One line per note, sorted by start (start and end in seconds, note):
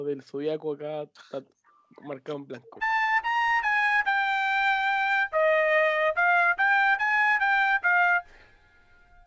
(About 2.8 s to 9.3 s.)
2.80 3.22 A5
3.23 3.62 A#5
3.62 4.04 G#5
4.05 5.30 G5
5.32 6.15 D#5
6.15 6.57 F5
6.57 6.98 G5
6.98 7.39 G#5
7.39 7.81 G5
7.82 8.24 F5